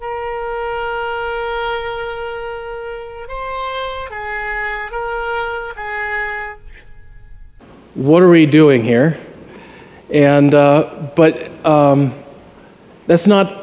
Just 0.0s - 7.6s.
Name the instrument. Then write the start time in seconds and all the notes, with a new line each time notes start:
oboe
0.00 A#4
3.28 C5
4.09 G#4
4.91 A#4
5.76 G#4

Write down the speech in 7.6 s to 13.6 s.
what are we doing here? And, uh, but um, that's not